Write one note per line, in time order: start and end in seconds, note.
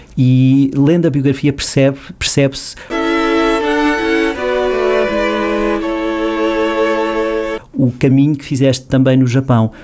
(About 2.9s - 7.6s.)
2.90 3.62 C#4
2.90 3.60 E4
2.90 4.34 A4
2.90 3.62 E5
3.60 3.96 D4
3.60 3.98 D4
3.60 4.36 F#5
3.97 4.35 C#4
3.97 4.33 E4
4.34 4.71 B3
4.34 5.07 F#4
4.34 5.78 B4
4.34 5.81 D5
4.71 5.07 A3
5.07 5.81 G#3
5.07 7.58 E4
5.81 7.58 A3
5.81 7.58 A4
5.81 7.58 C#5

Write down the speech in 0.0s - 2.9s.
e lendo a biografia percebe, percebe-se